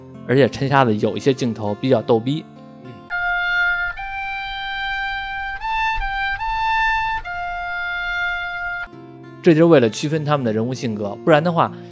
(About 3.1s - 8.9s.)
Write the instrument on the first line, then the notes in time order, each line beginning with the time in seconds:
oboe
3.10 F5
3.96 G5
5.60 A5
6.00 G5
6.38 A5
7.24 F5